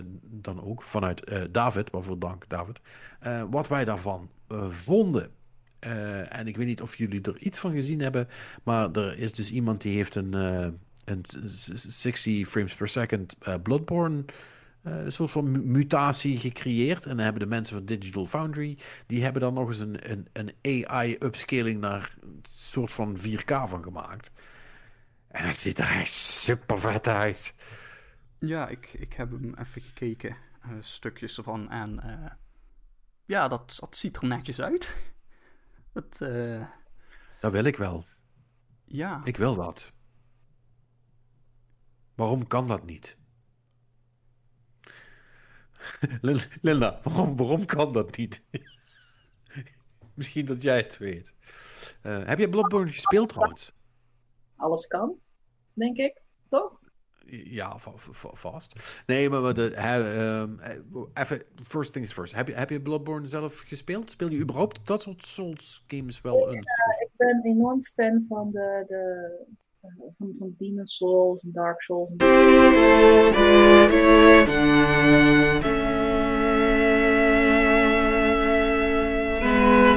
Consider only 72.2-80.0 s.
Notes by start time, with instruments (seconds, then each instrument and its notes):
72.20 cello C4, viola E4, violin G4 C5
72.74 cello A3, violin A4
73.32 cello G#3, viola F4, violin B4 D5
73.89 cello A3, viola E4, violin A4 C#5
74.46 cello D3, viola D4, violin F#5
75.62 cello A3, viola C#4, violin E5
79.41 cello G#3, viola B3, violin B4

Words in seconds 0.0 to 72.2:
dan ook vanuit David, waarvoor dank David, wat wij daarvan vonden. en ik weet niet of jullie er iets van gezien hebben, maar er is dus iemand die heeft een, een 60 frames per second Bloodborne een soort van mutatie gecreëerd. En dan hebben de mensen van Digital Foundry, die hebben dan nog eens een, een, een AI-upscaling naar een soort van 4K van gemaakt. En het ziet er echt super vet uit. Ja, ik, ik heb hem even gekeken, uh, stukjes ervan. En uh, ja, dat, dat ziet er netjes uit. Dat, dat wil ik wel. Ja. Ik wil dat. Waarom kan dat niet? Linda, waarom, waarom kan dat niet? Misschien dat jij het weet. Uh, heb je Bloodborne gespeeld trouwens? Alles kan, denk ik. Toch? Ja, vast. Nee, maar de, uh, even, first things first. Heb je, heb je Bloodborne zelf gespeeld? Speel je überhaupt dat soort Souls games wel? Ja, ik ben enorm fan van de, de van, van Demon's Souls en Dark Souls en